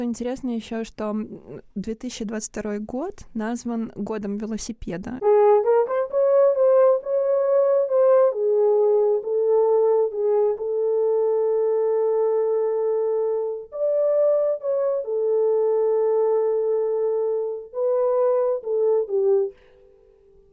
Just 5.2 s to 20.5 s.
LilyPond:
\new Staff \with { instrumentName = "horn" } { \time 4/4 \tempo 4 = 134 gis'4 ais'8 c''8 cis''4 c''4 | cis''2 c''4 gis'4~ | gis'4 a'2 gis'4 | a'1~ |
a'2. d''4~ | d''4 cis''4 a'2~ | a'1 | b'2 a'4 g'4 | }